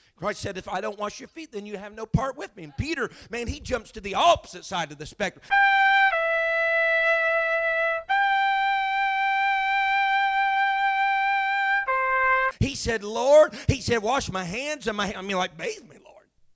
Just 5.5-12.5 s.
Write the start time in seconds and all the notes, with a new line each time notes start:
5.50 G5
6.11 E5
8.08 G5
11.87 C5